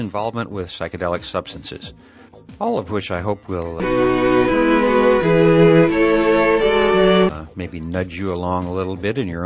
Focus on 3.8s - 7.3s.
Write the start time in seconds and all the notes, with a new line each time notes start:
3.80 B2 D#4 F#4 B4
4.47 G#3 B3 E4
4.87 F#4
5.21 E3 E4 G#4
5.89 A3 A4 C#5
6.60 G#3 F#4 D5
6.93 F#3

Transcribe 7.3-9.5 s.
uh, maybe nudge you along a little bit in your